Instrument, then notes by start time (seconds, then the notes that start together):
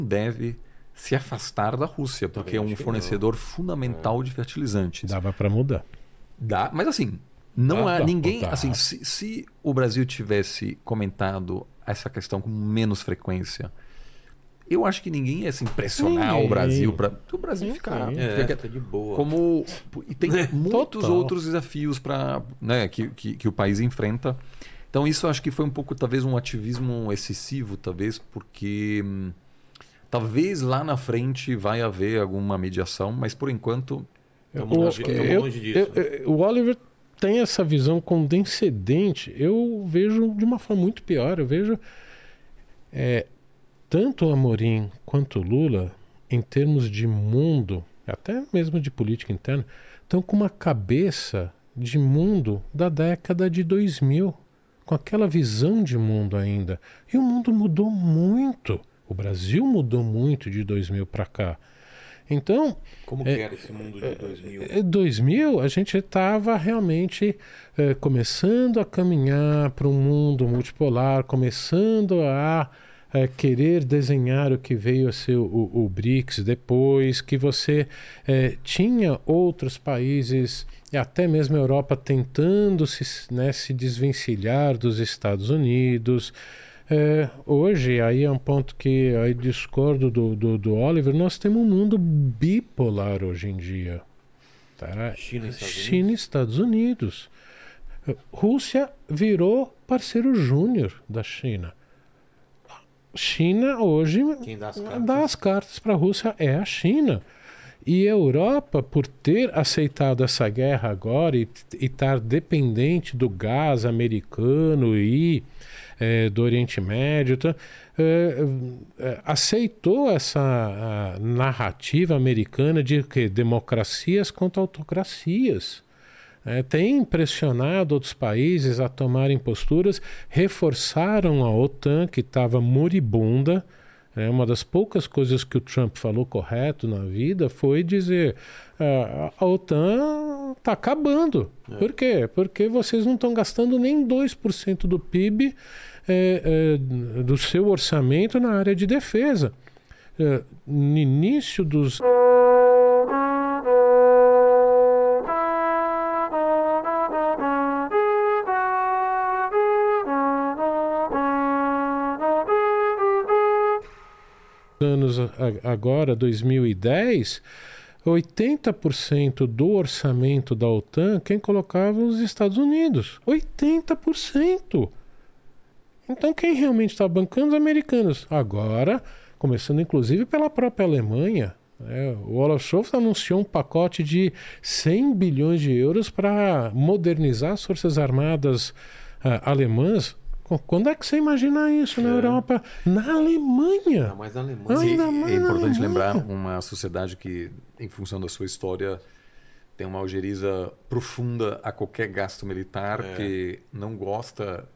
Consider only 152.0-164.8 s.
trombone
152.00 B3
153.09 C#4
153.63 B3
155.27 E4
156.31 D#4
156.83 E4
157.11 D#4
157.39 C#4
157.90 G#4
158.46 F#4
159.51 G#4
160.05 C#4
160.56 D#4
161.12 C#4
162.19 D#4
162.47 G#4
162.97 G4
163.27 G#4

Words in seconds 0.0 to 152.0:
deve se afastar da Rússia, porque é um fornecedor fundamental de fertilizantes. Dava para mudar. Dá, mas assim, não há ninguém. Assim, se, se o Brasil tivesse comentado essa questão com menos frequência eu acho que ninguém ia se impressionar ninguém. o Brasil para o Brasil ficar, é, fica de boa. Como e tem muitos Total. outros desafios para né, que, que, que, o país enfrenta. Então isso acho que foi um pouco talvez um ativismo excessivo, talvez porque hum, talvez lá na frente vai haver alguma mediação, mas por enquanto estamos longe, eu, longe disso. Eu, eu, o Oliver tem essa visão condescendente. Eu vejo de uma forma muito pior. Eu vejo é, tanto Amorim quanto Lula, em termos de mundo, até mesmo de política interna, estão com uma cabeça de mundo da década de 2000, com aquela visão de mundo ainda. E o mundo mudou muito. O Brasil mudou muito de 2000 para cá. Então. Como é, era esse mundo de 2000? É, 2000, a gente estava realmente é, começando a caminhar para um mundo multipolar, começando a é, querer desenhar o que veio a ser o, o BRICS depois, que você é, tinha outros países, e até mesmo a Europa, tentando se, né, se desvencilhar dos Estados Unidos. É, hoje, aí é um ponto que aí discordo do, do, do, Oliver, nós temos um mundo bipolar hoje em dia. Tá? China e Estados China Unidos. Estados Unidos. Rússia virou parceiro júnior da China. China hoje Quem dá as cartas, dá as cartas para a Rússia é a China. E a Europa, por ter aceitado essa guerra agora e estar dependente do gás americano e é, do Oriente Médio, tá, é, é, aceitou essa narrativa americana de que democracias contra autocracias é, tem pressionado outros países a tomarem posturas, reforçaram a OTAN, que estava moribunda. É, uma das poucas coisas que o Trump falou correto na vida foi dizer: ah, a OTAN está acabando. É. Por quê? Porque vocês não estão gastando nem 2% do PIB é, é, do seu orçamento na área de defesa. É, no início dos